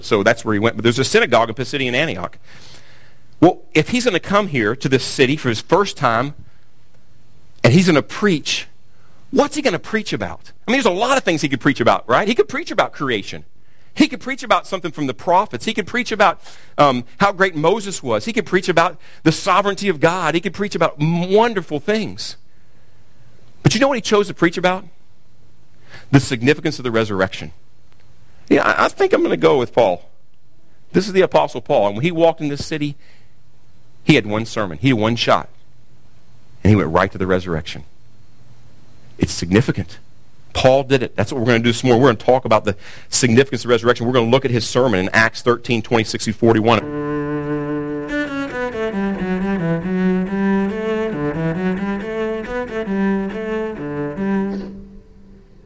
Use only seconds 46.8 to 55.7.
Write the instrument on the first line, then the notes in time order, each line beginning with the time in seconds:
cello
46.80 D3
48.09 D4
48.27 C#4
48.51 B3
48.72 A3
48.92 G3
49.20 F#3
49.42 G3
49.59 E3
49.83 F#3
50.28 G3
50.70 A3
51.13 D3
51.34 E3
51.55 F#3
51.78 G3
52.01 A3
52.46 B3
52.69 A3
52.86 G3
53.33 A3
53.78 D3
54.16 G3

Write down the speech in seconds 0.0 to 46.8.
So that's where he went. But there's a synagogue in Pisidian Antioch. Well, if he's going to come here to this city for his first time and he's going to preach, what's he going to preach about? I mean, there's a lot of things he could preach about, right? He could preach about creation. He could preach about something from the prophets. He could preach about um, how great Moses was. He could preach about the sovereignty of God. He could preach about wonderful things. But you know what he chose to preach about? The significance of the resurrection. Yeah, I, I think I'm going to go with Paul. This is the Apostle Paul. And when he walked in this city, he had one sermon. He had one shot. And he went right to the resurrection. It's significant. Paul did it. That's what we're going to do this morning. We're going to talk about the significance of the resurrection. We're going to look at his sermon in Acts 13, 26 through 41.